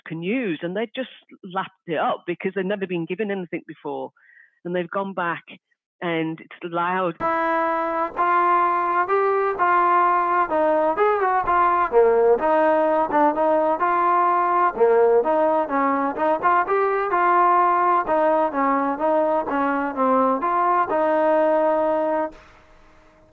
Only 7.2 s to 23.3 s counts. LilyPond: \new Staff \with { instrumentName = "trombone" } { \time 4/4 \tempo 4 = 127 e'2 f'2 | g'4 f'2 dis'4 | gis'8 fis'8 f'4 ais4 dis'4~ | dis'8 d'8 dis'4 f'2 |
ais4 dis'4 cis'4 dis'8 f'8 | g'4 f'2 dis'4 | cis'4 dis'4 cis'4 c'4 | f'4 dis'2. | }